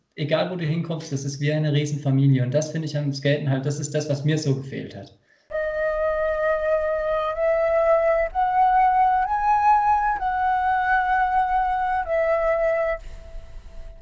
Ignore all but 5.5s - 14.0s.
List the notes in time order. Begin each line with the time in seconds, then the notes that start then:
5.50 D#5
7.34 E5
8.31 F#5
9.24 G#5
10.18 F#5
12.05 E5